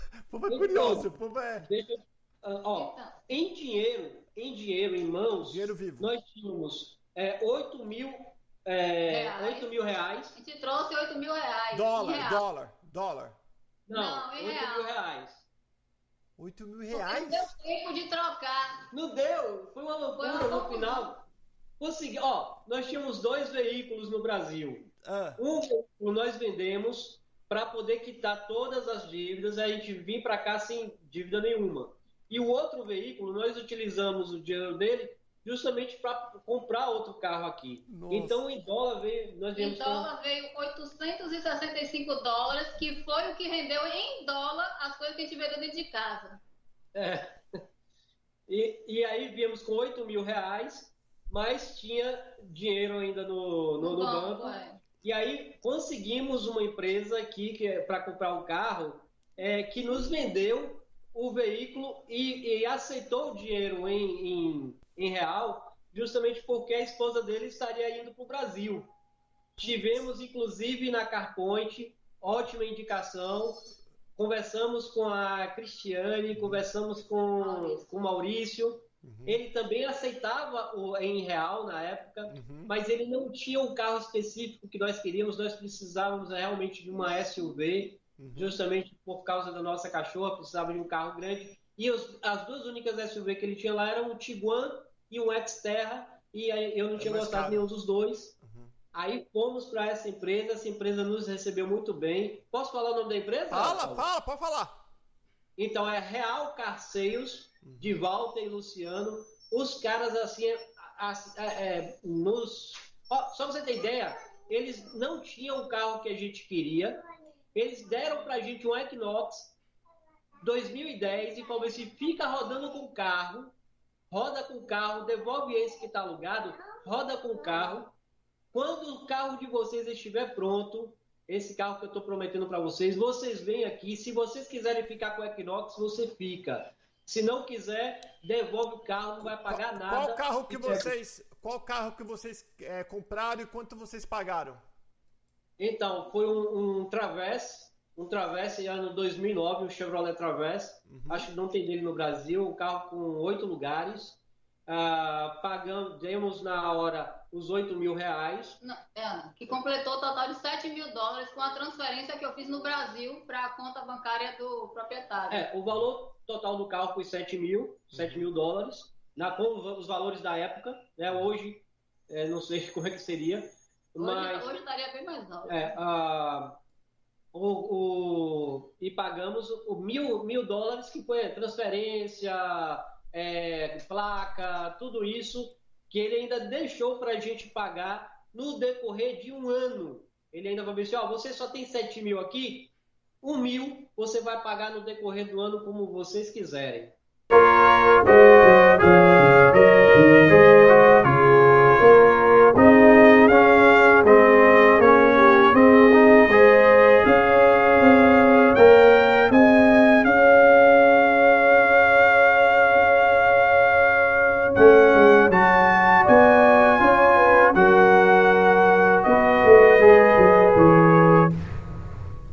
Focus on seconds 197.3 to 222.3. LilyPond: <<
  \new Staff \with { instrumentName = "trumpet" } { \time 4/4 \tempo 4 = 80 cis''4 dis''4 f''4 dis''4~ | dis''4 cis''2 dis''4 | f''4 dis''4 cis''4 dis''4~ | dis''4 f''2 g''4 |
gis''4 f''2.~ | f''2. fis''4 | a''4 gis''2 fis''4~ | fis''4 dis''2 cis''4 | }
  \new Staff \with { instrumentName = "horn" } { \time 4/4 ais'4 c''4 cis''2 | c''4 gis'4 ais'4 gis'4~ | gis'2~ gis'8 g'8 gis'4 | c''4 cis''2. |
dis''4 cis''2.~ | cis''1~ | cis''4 d''4 cis''8 b'8 ais'4~ | ais'4 b'2. | }
  \new Staff \with { instrumentName = "trombone" } { \time 4/4 f'4 fis'4 gis'4 ais'4 | gis'8 fis'8 f'2 dis'4 | cis'4 c'4 cis'4 c'8 dis'8 | gis'2. ais'4 |
gis'1~ | gis'2. cis'4 | fis'2 f'4 fis'4~ | fis'2 gis'2 | }
  \new Staff \with { instrumentName = "tuba" } { \time 4/4 ais4 gis8 fis8 f8 cis8 fis8 dis8 | gis4 cis4 ais4 c'4 | cis'4 gis4 ais4 c'4 | gis4 cis'4 c'4 ais4 |
c'4 cis'2.~ | cis'2. a8 gis8 | fis4 b4 cis'4 fis4~ | fis4 b8 a8 gis8 fis8 e4 | }
>>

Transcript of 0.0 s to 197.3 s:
O povo é Então, curioso. O povo é. deixa ah, ó, Então. em dinheiro, em dinheiro, em mãos, Dinheiro vivo. nós tínhamos é, 8 mil, é, Reais. 8 mil reais. A gente trouxe 8 mil reais. Dólar, dólar, dólar. Não, Não, em 8 real. mil reais. 8 mil Porque Não reais? deu tempo de trocar. Não deu, foi uma loucura Foi uma no final. Consegui, ó, nós tínhamos dois veículos no Brasil. Ah, Um veículo nós vendemos para poder quitar todas as dívidas, a gente vir para cá sem dívida nenhuma. E o outro veículo, nós utilizamos o dinheiro dele justamente para comprar outro carro aqui. Nossa. Então, em dólar, veio, nós Em viemos com... dólar veio 865 dólares, que foi o que rendeu em dólar as coisas que a gente vendeu dentro de casa. É. E, e aí viemos com 8 mil reais, mas tinha dinheiro ainda no, no, no banco. é. E aí conseguimos uma empresa aqui que é para comprar um carro é, que nos vendeu o veículo e, e aceitou o dinheiro em, em, em real, justamente porque a esposa dele estaria indo para o Brasil. Tivemos, inclusive, na Carpoint, ótima indicação. Conversamos com a Cristiane, conversamos com Maurício. com o Maurício. Ele também aceitava o, em real na época, Uhum. mas ele não tinha o carro específico que nós queríamos. Nós precisávamos realmente de uma SUV, justamente por causa da nossa cachorra, precisava de um carro grande. E os- as duas únicas SUV que ele tinha lá eram o Tiguan e o Xterra, e aí eu não É tinha mais gostado de nenhum dos dois. Uhum. Aí fomos para essa empresa, essa empresa nos recebeu muito bem. Posso falar o nome da empresa? Fala, Paulo? fala, pode falar. Então é Real Carceiros, de Walter e Luciano. Os caras assim, é, é, é, nos. Ó, só pra você ter ideia, eles não tinham o carro que a gente queria. Eles deram pra gente um Equinox 2010 e falaram assim: fica rodando com o carro, roda com o carro, devolve esse que tá alugado, roda com o carro. Quando o carro de vocês estiver pronto, esse carro que eu estou prometendo para vocês, vocês vêm aqui. Se vocês quiserem ficar com o Equinox, você fica. Se não quiser, devolve o carro, não vai pagar nada. Qual carro que vocês, qual carro que vocês é, compraram e quanto vocês pagaram? Então, foi um, um Traverse, um Traverse ano 2009, um Chevrolet Traverse. Acho que não tem dele no Brasil, um carro com oito lugares. Ah, pagamos, demos na hora os 8 mil reais. Não, é, que completou o total de 7 mil dólares com a transferência que eu fiz no Brasil para a conta bancária do proprietário. É, o valor total do carro foi 7 mil, 7 mil dólares, na, com os valores da época, né? Hoje, é, não sei como é que seria, mas hoje estaria bem mais alto. é, ah, o, o- e pagamos o mil, mil dólares que foi transferência, é, placa, tudo isso que ele ainda deixou para a gente pagar no decorrer de um ano. Ele ainda vai ver assim, ó, você só tem 7 mil aqui, um mil você vai pagar no decorrer do ano como vocês quiserem.